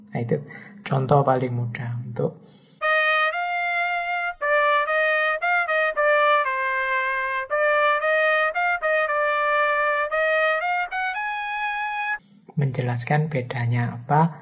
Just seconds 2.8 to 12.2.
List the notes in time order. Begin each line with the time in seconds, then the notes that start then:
2.81 D#5
3.31 F5
4.40 D5
4.86 D#5
5.41 F5
5.67 D#5
5.95 D5
6.44 C5
7.50 D5
8.00 D#5
8.54 F5
8.81 D#5
9.08 D5
10.10 D#5
10.60 F5
10.91 F#5
11.14 G#5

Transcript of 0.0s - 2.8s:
Nah itu contoh paling mudah untuk